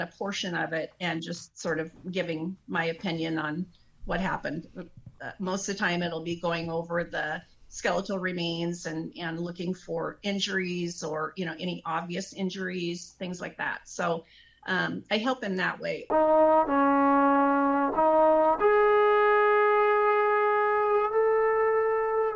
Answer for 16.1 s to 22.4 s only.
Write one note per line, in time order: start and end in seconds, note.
16.10 16.66 D#4
16.66 17.92 C#4
17.95 18.58 D#4
18.60 21.11 G#4
21.11 22.35 A4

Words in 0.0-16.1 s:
a portion of it and just sort of giving my opinion on what happened. Uh, most of the time, it'll be going over the skeletal remains and and looking for injuries or you know any obvious injuries things like that. So um, i help in that way.